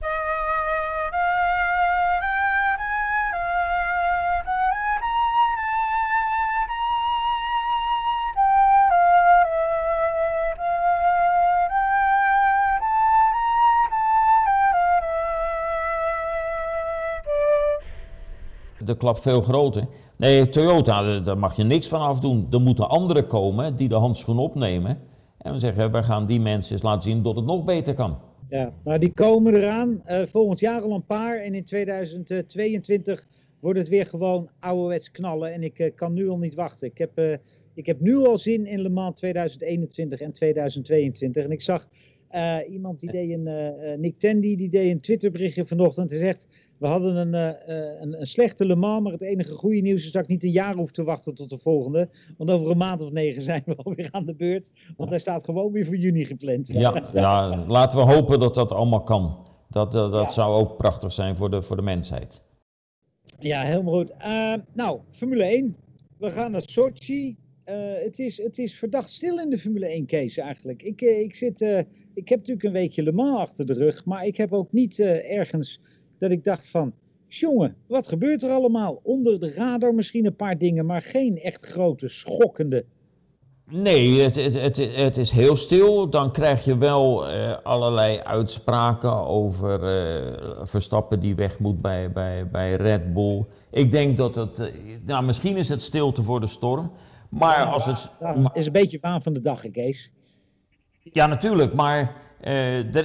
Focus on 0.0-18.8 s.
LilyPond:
\new Staff \with { instrumentName = "flute" } { \time 4/4 \tempo 4 = 108 dis''2 f''2 | g''4 gis''4 f''2 | fis''8 gis''8 ais''4 a''2 | ais''2. g''4 |
f''4 e''2 f''4~ | f''4 g''2 a''4 | ais''4 a''4 g''8 f''8 e''4~ | e''2. d''4 | }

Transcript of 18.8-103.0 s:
de klap veel groter. Nee, Toyota, daar mag je niks van afdoen. Er moeten anderen komen die de handschoen opnemen. En we zeggen, we gaan die mensen eens laten zien dat het nog beter kan. Ja, nou die komen eraan. Volgend jaar al een paar. En in 2022 wordt het weer gewoon ouderwets knallen. En ik kan nu al niet wachten. Ik heb, ik heb nu al zin in Le Mans 2021 en 2022. En ik zag iemand die deed een, Nick Tandy, die deed een Twitterberichtje vanochtend. Hij zegt, we hadden een, uh, een, een, slechte Le Mans, maar het enige goede nieuws is dat ik niet een jaar hoef te wachten tot de volgende. Want over een maand of negen zijn we alweer aan de beurt. Want hij staat gewoon weer voor juni gepland. Ja, ja laten we hopen dat dat allemaal kan. Dat, dat, ja. zou ook prachtig zijn voor de, voor de mensheid. Ja, helemaal goed. Uh, nou, Formule 1. We gaan naar Sochi. Uh, het, is, het is verdacht stil in de Formule 1 case eigenlijk. Ik, ik, zit, ik heb natuurlijk een weekje Le Mans achter de rug, maar ik heb ook niet ergens dat ik dacht van, jongen, wat gebeurt er allemaal? Onder de radar misschien een paar dingen, maar geen echt grote, schokkende. Nee, het, het, het, is heel stil. Dan krijg je wel allerlei uitspraken over Verstappen die weg moet bij, bij, bij Red Bull. Ik denk dat het, nou misschien is het stilte voor de storm, maar als het... Is een beetje waan van de dag, Kees. Ja, natuurlijk, maar er